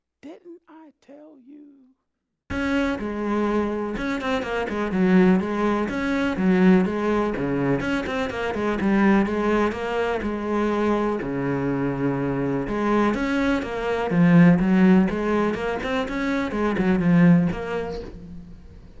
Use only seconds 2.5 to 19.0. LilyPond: \new Staff \with { instrumentName = "cello" } { \time 4/4 \tempo 4 = 124 cis'4 gis2 cis'8 c'8 | ais8 gis8 fis4 gis4 cis'4 | fis4 gis4 cis4 cis'8 c'8 | ais8 gis8 g4 gis4 ais4 |
gis2 cis2~ | cis4 gis4 cis'4 ais4 | f4 fis4 gis4 ais8 c'8 | cis'4 gis8 fis8 f4 ais4 | }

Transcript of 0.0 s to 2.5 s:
Didn't I tell you?